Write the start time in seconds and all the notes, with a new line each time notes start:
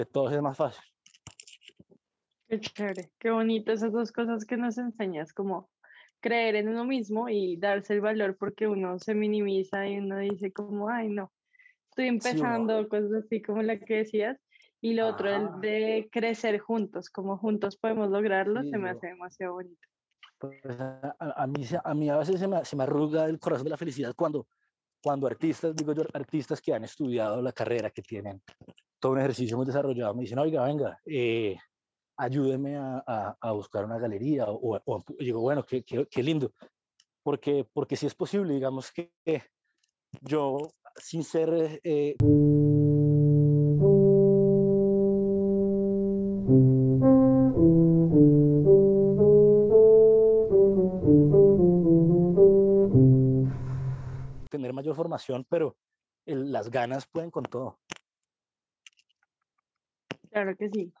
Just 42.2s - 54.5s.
42.20 D3
43.79 G3
46.47 C3
47.00 C4
47.56 E3
48.11 D3
48.64 G3
49.17 G#3
49.69 A3
50.50 G3
50.75 F#3
51.04 D3
51.31 G3
51.57 F3
51.82 E3
52.08 F3
52.35 G3
52.93 C3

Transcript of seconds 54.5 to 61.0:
tener mayor formación, pero las ganas pueden con todo. Claro que sí,